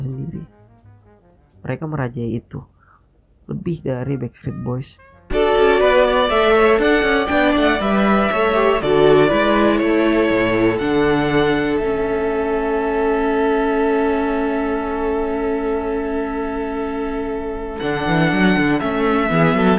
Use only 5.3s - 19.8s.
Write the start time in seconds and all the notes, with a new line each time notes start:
5.30 D4 F#4 A4 D5
5.57 C#4
5.80 B3 B4
6.04 D5
6.29 A3 A4 E5
6.55 C#5
6.78 D4 D5 F#5
7.02 C#4
7.26 B3 D4 G5
7.56 A3 F#5
7.79 G3 B4 E5
8.31 A3 A4 C#5
8.54 G4
8.81 D3 F#4 A4 D5
9.28 G#3 E4 B4
9.77 A3 A4 C#5
10.30 A2
10.78 D3 D4 F#5
11.76 A3 C#4 E5
17.79 D3 D4 F#5
18.06 E3
18.31 F#3
18.56 D3
18.79 A3 C#4 E5
19.28 E3 B3 G#4
19.53 F#3 A4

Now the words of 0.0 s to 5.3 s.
sendiri. Mereka merajai itu lebih dari Backstreet Boys